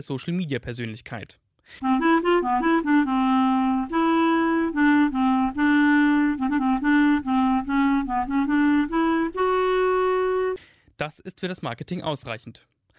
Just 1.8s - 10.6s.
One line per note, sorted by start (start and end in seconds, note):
1.82 2.00 C4
2.00 2.20 E4
2.22 2.42 F4
2.42 2.60 B3
2.60 2.81 E4
2.83 3.04 D4
3.04 3.88 C4
3.90 4.72 E4
4.72 5.10 D4
5.10 5.52 C4
5.55 6.38 D4
6.38 6.49 C4
6.49 6.59 D4
6.59 6.79 C4
6.80 7.21 D4
7.22 7.64 C4
7.64 8.05 C#4
8.05 8.26 B3
8.26 8.46 C#4
8.46 8.87 D4
8.88 9.30 E4
9.34 10.56 F#4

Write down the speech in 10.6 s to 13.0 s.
Das ist für das Marketing ausreichend.